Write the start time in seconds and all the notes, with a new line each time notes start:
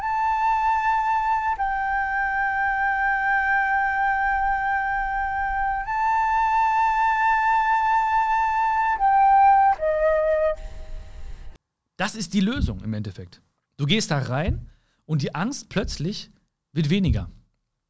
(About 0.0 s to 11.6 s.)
0.00 A5
1.57 G5
5.85 A5
8.98 G5
9.78 D#5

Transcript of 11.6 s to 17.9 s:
das ist die Lösung im Endeffekt. Du gehst da rein und die Angst plötzlich wird weniger.